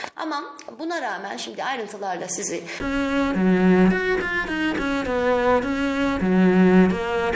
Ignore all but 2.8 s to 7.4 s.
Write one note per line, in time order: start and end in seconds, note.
2.80 3.34 C#4
3.34 3.90 F#3
3.90 4.19 F#4
4.21 4.47 F4
4.47 4.76 D#4
4.78 5.05 C#4
5.05 5.62 B3
5.63 6.20 C#4
6.20 6.90 F#3
6.90 7.33 A#3